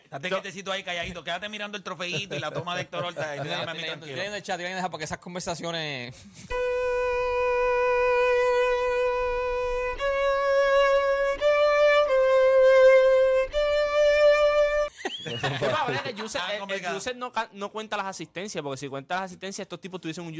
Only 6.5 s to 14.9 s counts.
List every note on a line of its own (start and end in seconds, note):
6.50 9.95 B4
9.98 11.38 C#5
11.40 12.08 D5
12.08 13.47 C5
13.52 14.88 D5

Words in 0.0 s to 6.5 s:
Date quietecito ahí calladito. Quédate mirando el trofeito y la toma de Héctor Horta. Y déjame a mí estoy el chat, leyendo porque esas conversaciones.